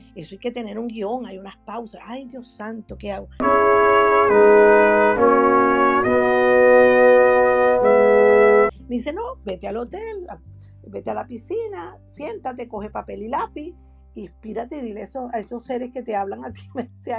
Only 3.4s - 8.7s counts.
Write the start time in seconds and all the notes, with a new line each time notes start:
3.40 C#4 E4 G#4 C#5
4.29 G#3 D#4 B4
5.15 A#3 C#4 F#4 C#5
6.03 B3 D#5
7.80 G#3 G#4 E5